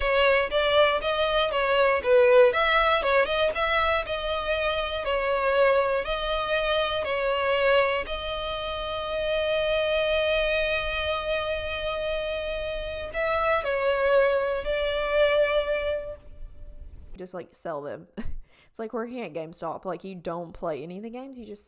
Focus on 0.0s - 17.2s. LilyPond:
\new Staff \with { instrumentName = "violin" } { \time 4/4 \tempo 4 = 119 cis''4 d''4 dis''4 cis''4 | b'4 e''4 cis''8 dis''8 e''4 | dis''2 cis''2 | dis''2 cis''2 |
dis''1~ | dis''1~ | dis''2 e''4 cis''4~ | cis''4 d''2. | }